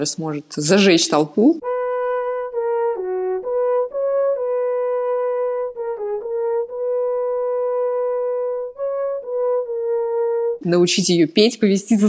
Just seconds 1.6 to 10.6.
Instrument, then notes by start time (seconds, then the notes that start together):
horn
1.61 B4
2.52 A#4
2.96 F#4
3.43 B4
3.91 C#5
4.36 B4
5.75 A#4
5.97 G#4
6.21 A#4
6.69 B4
8.75 C#5
9.22 B4
9.65 A#4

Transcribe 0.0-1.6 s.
сможет зажечь толпу,